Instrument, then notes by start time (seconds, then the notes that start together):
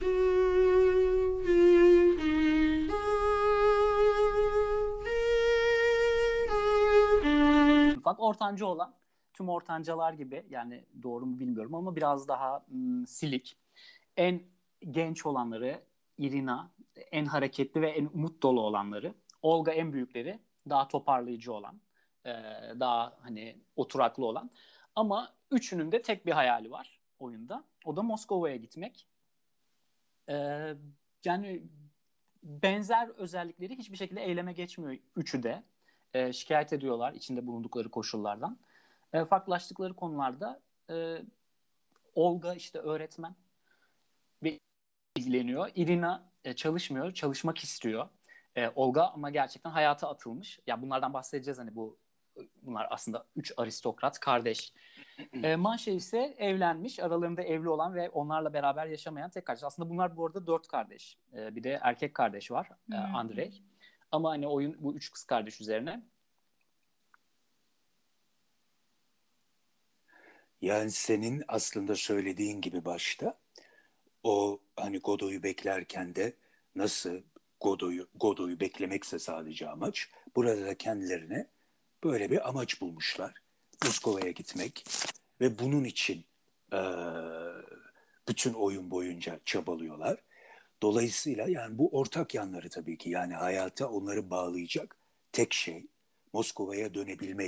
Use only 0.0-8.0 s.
viola
0.01 F#4
1.44 F4
2.17 D#4
2.88 G#4
5.05 A#4
6.49 G#4
7.23 D4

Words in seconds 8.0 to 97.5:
ufak ortanca olan tüm ortancalar gibi yani doğru mu bilmiyorum ama biraz daha m, silik. En genç olanları Irina, en hareketli ve en umut dolu olanları. Olga en büyükleri, daha toparlayıcı olan, e, daha hani oturaklı olan. Ama üçünün de tek bir hayali var oyunda. O da Moskova'ya gitmek. E, yani benzer özellikleri hiçbir şekilde eyleme geçmiyor üçü de. E, şikayet ediyorlar içinde bulundukları koşullardan. E, farklılaştıkları konularda e, Olga işte öğretmen ve ilgileniyor. Irina e, çalışmıyor, çalışmak istiyor. E, Olga ama gerçekten hayata atılmış. Ya bunlardan bahsedeceğiz hani bu bunlar aslında üç aristokrat kardeş. E, Manşe ise evlenmiş, aralarında evli olan ve onlarla beraber yaşamayan tek kardeş. Aslında bunlar bu arada dört kardeş. E, bir de erkek kardeş var, e, Andrei. Ama hani oyun bu üç kız kardeş üzerine. Yani senin aslında söylediğin gibi başta o hani Godoy'u beklerken de nasıl Godoy'u Godoy'u beklemekse sadece amaç burada da kendilerine böyle bir amaç bulmuşlar. Moskova'ya gitmek ve bunun için e, bütün oyun boyunca çabalıyorlar. Dolayısıyla yani bu ortak yanları tabii ki yani hayata onları bağlayacak tek şey Moskova'ya dönebilme